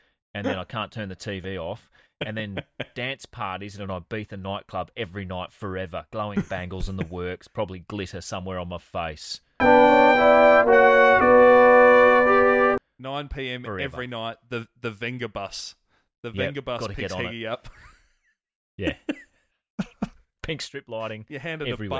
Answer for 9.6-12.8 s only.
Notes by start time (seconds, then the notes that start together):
9.60 B3 D4 B4 G5
9.88 C#5
10.16 E4 D5
10.64 A#3 F#4 C#5
10.71 F#5
11.20 B3 B4 D5
12.25 G4